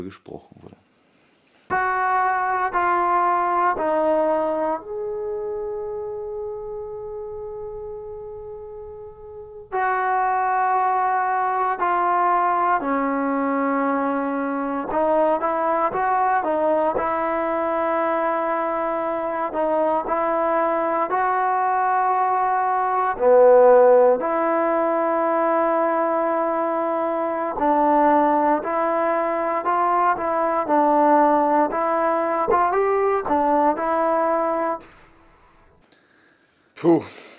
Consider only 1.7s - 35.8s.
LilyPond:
\new Staff \with { instrumentName = "trombone" } { \time 4/4 \tempo 4 = 58 fis'4 f'4 dis'4 gis'4~ | gis'2.~ gis'8. fis'16~ | fis'4.~ fis'16 f'4 cis'4~ cis'16~ | cis'8. dis'8 e'8 fis'8 dis'8 e'4~ e'16~ |
e'4~ e'16 dis'8 e'4 fis'4~ fis'16~ | fis'8. b4 e'2~ e'16~ | e'4 d'4 e'4 f'8 e'8 | d'4 e'8. f'16 g'8 d'8 e'4 | }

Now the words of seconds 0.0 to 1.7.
gesprochen wurde.